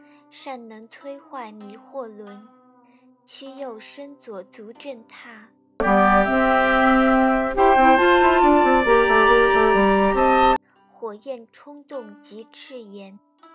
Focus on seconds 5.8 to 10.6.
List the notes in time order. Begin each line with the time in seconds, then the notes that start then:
5.80 G3 B3 G4 D5
6.24 C4 E5
7.54 E4 G4 C5 G5
7.76 C4 E4
7.97 F4 A5
8.21 E4
8.41 D4 D5
8.63 C4
8.84 A#3 G4 A#5
9.07 A3
9.26 A#3
9.54 A3
9.73 G3
10.14 C4 D#5 A5